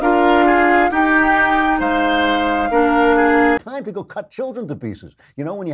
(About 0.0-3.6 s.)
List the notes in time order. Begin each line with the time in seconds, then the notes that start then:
0.00 D4 F4 A#4 F5
0.45 G#4
0.90 D#4 G4 G5
1.79 G#3 C5 F5
2.70 A#3 D4 A#4
3.16 G#4